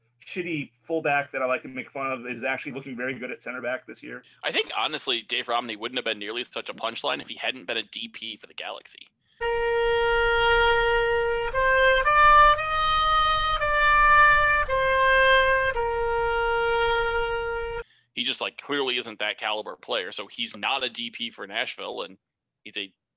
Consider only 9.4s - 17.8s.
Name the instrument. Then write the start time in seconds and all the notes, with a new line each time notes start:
oboe
9.40 A#4
11.53 C5
12.04 D5
12.56 D#5
13.60 D5
14.68 C5
15.74 A#4